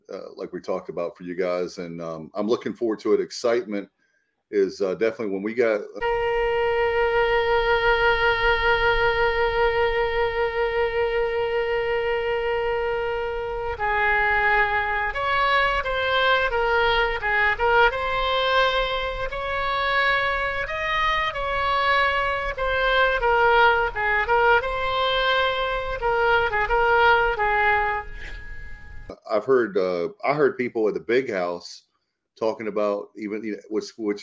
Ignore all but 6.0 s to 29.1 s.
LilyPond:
\new Staff \with { instrumentName = "oboe" } { \time 4/4 \tempo 4 = 87 ais'1~ | ais'1~ | ais'2.~ ais'16 gis'8.~ | gis'4~ gis'16 cis''4 c''4 ais'8.~ |
ais'16 gis'8 ais'8 c''2 cis''8.~ | cis''4~ cis''16 dis''4 cis''4.~ cis''16 | c''4 ais'4 gis'8 ais'8 c''4~ | c''4 ais'8. gis'16 ais'4 gis'4 | }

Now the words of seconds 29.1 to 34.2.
I've heard I heard people at the big house talking about even you know, which which